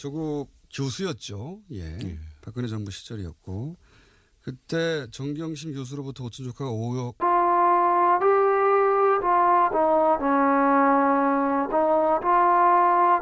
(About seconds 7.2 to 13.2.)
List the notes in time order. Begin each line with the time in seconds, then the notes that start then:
7.20 F4
8.20 G4
9.21 F4
9.72 D#4
10.19 C#4
11.71 D#4
12.22 F4